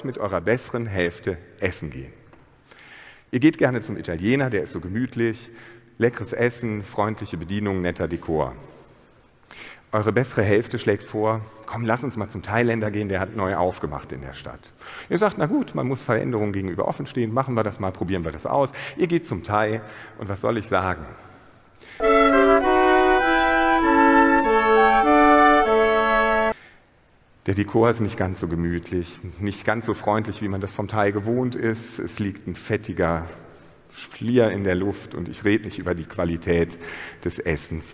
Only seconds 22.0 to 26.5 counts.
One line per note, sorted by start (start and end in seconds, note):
22.00 22.62 C#4
22.00 22.30 A4
22.00 22.59 E5
22.00 22.32 E5
22.32 22.60 G4
22.32 22.45 C5
22.45 22.60 E4
22.59 23.21 D#4
22.59 23.21 F#4
22.59 23.81 B4
22.59 23.19 F#5
23.19 23.82 E4
23.19 24.43 E4
23.19 23.79 G5
23.81 24.43 C#4
23.81 24.42 A4
23.81 24.73 A5
24.43 25.01 A3
24.43 26.52 A4
24.43 25.03 C#5
24.75 25.04 G5
25.01 25.62 D4
25.01 25.64 D5
25.01 25.64 F#5
25.64 26.52 A3
25.64 26.52 C#5
25.64 26.52 E5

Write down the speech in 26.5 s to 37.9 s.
Der Dekor ist nicht ganz so gemütlich, nicht ganz so freundlich, wie man das vom Thai gewohnt ist. Es liegt ein fettiger Flier in der Luft und ich rede nicht über die Qualität des Essens,